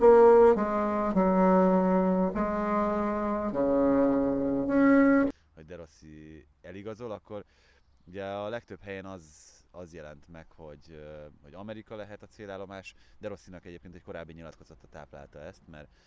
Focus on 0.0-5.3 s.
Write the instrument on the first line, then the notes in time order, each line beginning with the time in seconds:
bassoon
0.00 A#3
0.55 G#3
1.13 F#3
2.34 G#3
3.51 C#3
4.66 C#4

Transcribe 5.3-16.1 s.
hogy De Rossi eligazol, akkor ugye a legtöbb helyen az, az jelent meg, hogy, hogy Amerika lehet a célállomás. De Rossinak egyébként egy korábbi nyilatkozata táplálta ezt, mert